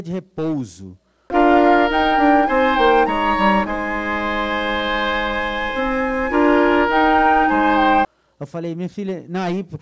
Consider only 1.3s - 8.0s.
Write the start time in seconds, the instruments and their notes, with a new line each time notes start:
1.30 bassoon D4, clarinet F4, oboe A#4, flute F5
1.89 clarinet D#4, bassoon D#4, flute G5
2.17 bassoon D4
2.46 bassoon C4, oboe C5, flute G#5
2.76 bassoon A#3, flute G5
3.05 bassoon G#3, oboe C#5, flute A#5
3.37 bassoon G3
3.65 bassoon G#3, oboe C5, flute G#5
5.74 bassoon C4
6.30 bassoon D4, clarinet F4, oboe A#4
6.88 bassoon D#4, clarinet D#4, flute G5
7.48 bassoon G#3, oboe C5, flute G#5
7.76 flute G5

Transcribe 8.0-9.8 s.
Eu falei, minha filha, não, aí